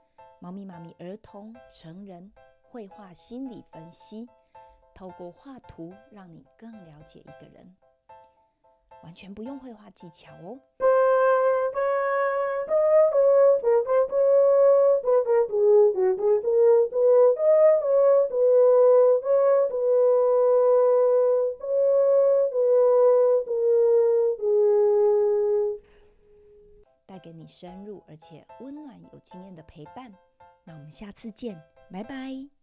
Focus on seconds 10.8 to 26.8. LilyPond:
\new Staff \with { instrumentName = "horn" } { \time 4/4 \tempo 4 = 128 c''2 cis''2 | dis''4 cis''4 ais'8 c''8 cis''4~ | cis''4 b'8 ais'8 gis'4 fis'8 gis'8 | ais'4 b'4 dis''4 cis''4 |
b'2 cis''4 b'4~ | b'2. cis''4~ | cis''4 b'2 ais'4~ | ais'4 gis'2. | }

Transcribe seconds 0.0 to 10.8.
猫咪、妈咪、儿童、成人。绘画心理分析，透过画图让你更了解一个人，完全不用绘画技巧哦，